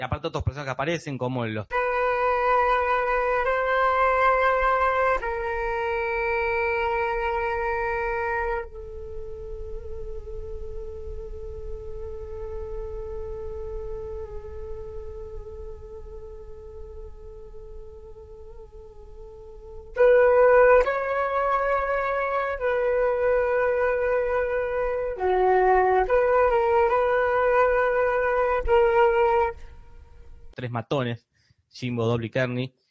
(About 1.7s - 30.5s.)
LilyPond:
\new Staff \with { instrumentName = "flute" } { \time 4/4 \tempo 4 = 69 b'2 c''2 | ais'1 | a'1~ | a'1~ |
a'1~ | a'4 b'4 cis''2 | b'2. fis'4 | b'8 ais'8 b'2 ais'4 | }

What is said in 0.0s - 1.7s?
aparte otros personajes que aparecen, como los